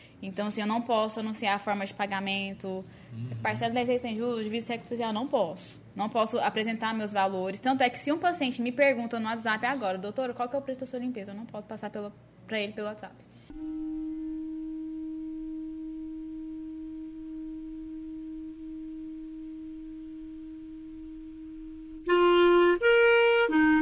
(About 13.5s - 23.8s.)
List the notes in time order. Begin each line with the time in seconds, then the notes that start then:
13.50 D#4
22.06 F4
22.80 A#4
23.49 D#4